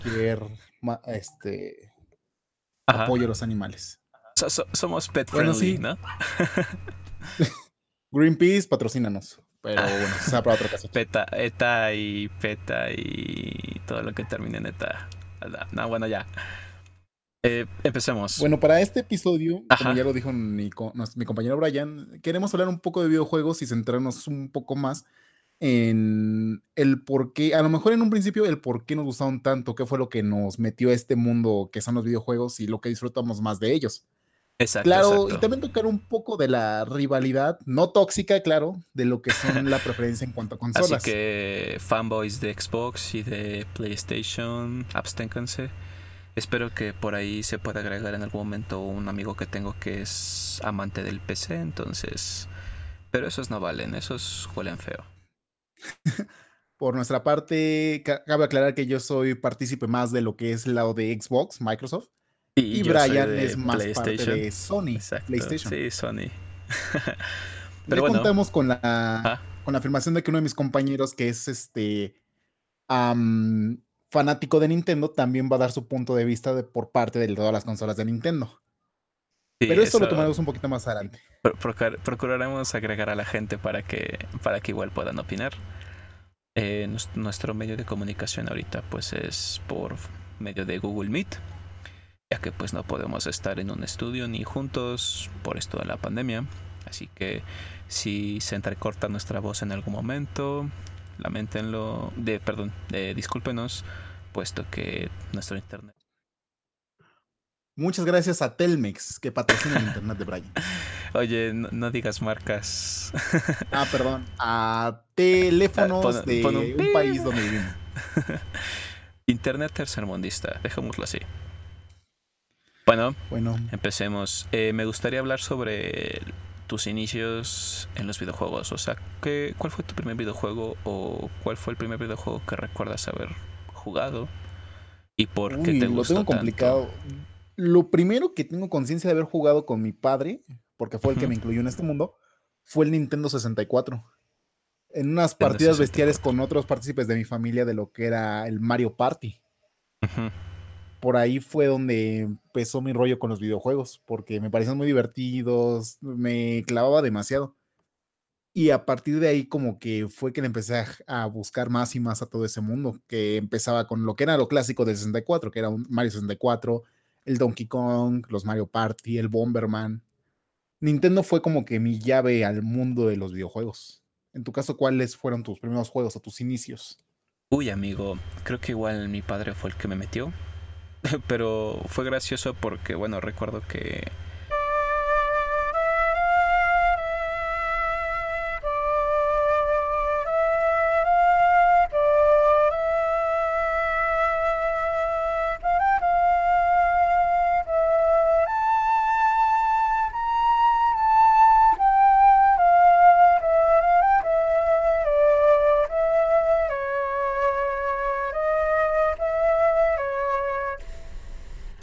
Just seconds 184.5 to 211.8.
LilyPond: \new Staff \with { instrumentName = "flute" } { \time 4/4 \tempo 4 = 73 d''4. e''8 f''4 e''4~ | e''4 d''2 e''4 | f''4 d''4 e''2~ | e''4. f''16 g''16 f''2 |
e''4 a''2 ais''4 | a''4 g''4 f''4 e''8 f''16 g''16 | e''4 d''4 e''4 cis''4~ | cis''4 dis''4 e''4 cis''4 | }